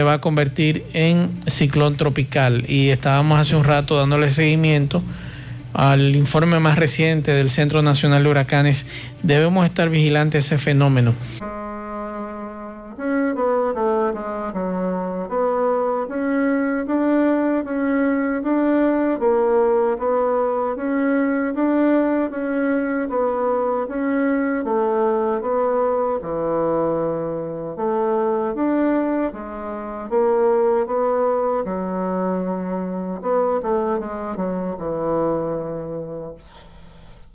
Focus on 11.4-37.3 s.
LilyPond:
\new Staff \with { instrumentName = "bassoon" } { \time 4/4 \tempo 4 = 77 gis2 cis'8 b8 a8 gis8 | fis4 b4 cis'4 d'4 | cis'4 d'4 ais4 b4 | cis'4 d'4 cis'4 b4 |
cis'4 a4 b4 e4~ | e4 a4 d'4 gis4 | ais4 b4 fis2 | b8 a8 gis8 fis8 e2 | }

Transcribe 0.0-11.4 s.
va a convertir en ciclón tropical y estábamos hace un rato dándole seguimiento al informe más reciente del Centro Nacional de Huracanes. Debemos estar vigilantes a ese fenómeno,